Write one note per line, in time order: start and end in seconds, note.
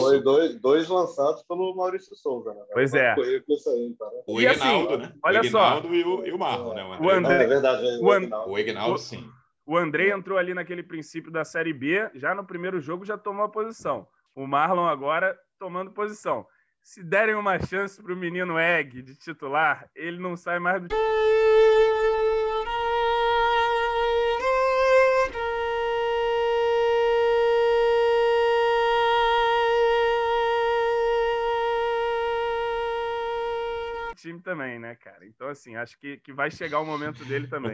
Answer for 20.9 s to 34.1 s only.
20.90 22.64 A4
22.65 24.40 A#4
24.40 25.28 C5
25.33 34.13 A#4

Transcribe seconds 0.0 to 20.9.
Falou dois, dois lançados pelo Maurício Souza, né? Pois é. Aí, o Ignaldo, assim, né? Olha o Ignaldo só. E o, e o Marlon, né? O André. O, André, é verdade, é o, Ignaldo. o Ignaldo, sim. O André entrou ali naquele princípio da Série B, já no primeiro jogo já tomou a posição. O Marlon agora tomando posição se derem uma chance para o menino Egg de titular, ele não sai mais do